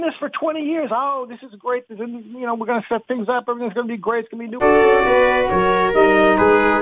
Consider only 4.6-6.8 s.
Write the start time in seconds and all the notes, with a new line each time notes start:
4.60 D4 F#4 A4 D5
4.82 C#4
5.05 B3 B4
5.49 F#3 A#4 C#5
5.92 G3 D#4 D#5
6.37 G#3 G#4 B4